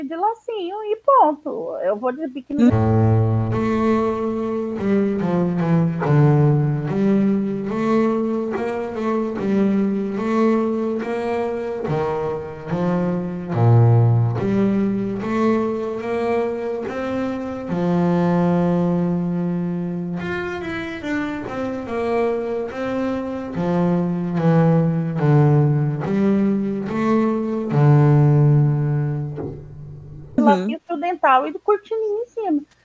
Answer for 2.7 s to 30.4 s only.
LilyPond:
\new Staff \with { instrumentName = "double bass" } { \time 4/4 \tempo 4 = 72 a,4 a4. g8 f8 e8 | d4 g4 a4 ais8 a8 | g4 a4 ais4 dis4 | f4 ais,4 g4 a4 |
ais4 c'4 f2~ | f4 f'8 e'8 d'8 c'8 ais4 | c'4 f4 e4 d4 | g4 a4 d2 | }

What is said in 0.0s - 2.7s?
de lacinho e ponto. Eu vou de biquíni uhum.